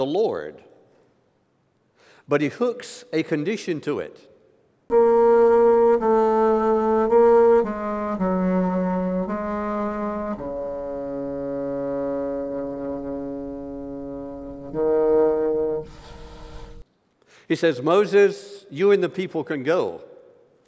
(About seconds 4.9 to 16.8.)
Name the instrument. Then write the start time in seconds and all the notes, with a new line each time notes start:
bassoon
4.90 A#3
5.99 A3
7.08 A#3
7.63 G#3
8.18 F#3
9.26 G#3
10.37 C#3
14.72 D#3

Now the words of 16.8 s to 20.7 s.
He says, Moses, you and the people can go